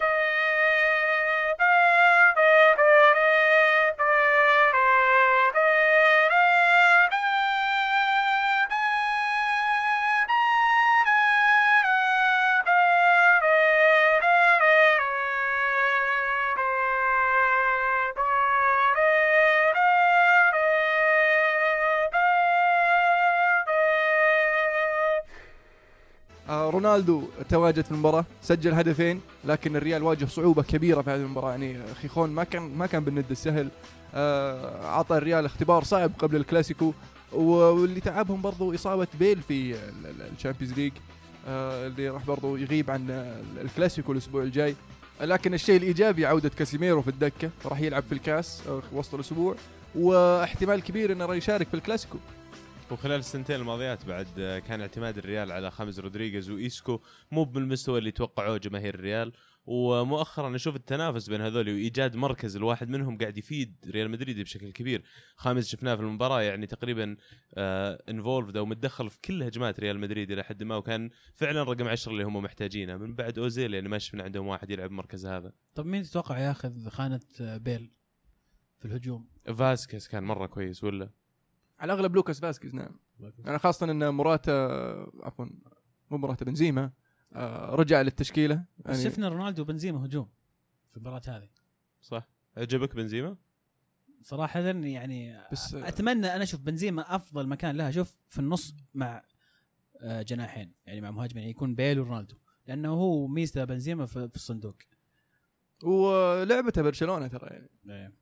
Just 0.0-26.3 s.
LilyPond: \new Staff \with { instrumentName = "trumpet" } { \time 4/4 \tempo 4 = 76 dis''2 f''4 dis''8 d''8 | dis''4 d''4 c''4 dis''4 | f''4 g''2 gis''4~ | gis''4 ais''4 gis''4 fis''4 |
f''4 dis''4 f''8 dis''8 cis''4~ | cis''4 c''2 cis''4 | dis''4 f''4 dis''2 | f''2 dis''2 | }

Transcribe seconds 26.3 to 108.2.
رونالدو تواجد في المباراة سجل هدفين لكن الريال واجه صعوبة كبيرة في هذه المباراة. يعني خيخون ما كان ما كان بالند السهل. آه، أعطى الريال اختبار صعب قبل الكلاسيكو واللي تعبهم برضو إصابة بيل في ال- ال- ال Champions League آه، اللي راح برضو يغيب عن آه، الكلاسيكو الأسبوع الجاي. لكن الشيء الإيجابي عودة كاسيميرو في الدكة راح يلعب في الكاس آه، وسط الأسبوع واحتمال كبير إنه راح يشارك في الكلاسيكو. وخلال السنتين الماضيات بعد آه، كان اعتماد الريال على خامس رودريغيز وإيسكو مو بالمستوى اللي توقعوه جماهير الريال. ومؤخرا نشوف التنافس بين هذول وإيجاد مركز الواحد منهم قاعد يفيد ريال مدريد بشكل كبير. خامس شفناه في المباراة يعني تقريبا involved أو متدخل في كل هجمات ريال مدريد إلى حد ما وكان فعلا رقم 10 اللي هم محتاجينه. من بعد أوزيل يعني ما شفنا عندهم واحد يلعب المركز هذا. طب مين تتوقع ياخذ خانة بيل في الهجوم؟ فاسكيز كان مرة كويس ولا؟ على الاغلب لوكاس فاسكيز نعم. يعني خاصة إن مراتا عفوا مو مراتا بنزيما آه، رجع للتشكيلة. يعني شفنا رونالدو وبنزيما هجوم في المباراة هذه. صح. عجبك بنزيما صراحة يعني بس أتمنى أنا أشوف بنزيما أفضل مكان لها شوف في النص مع آه، جناحين يعني مع مهاجمين يعني يكون بيل ورونالدو. لأنه هو ميزته بنزيما في في الصندوق. ولعبته برشلونة ترى يعني.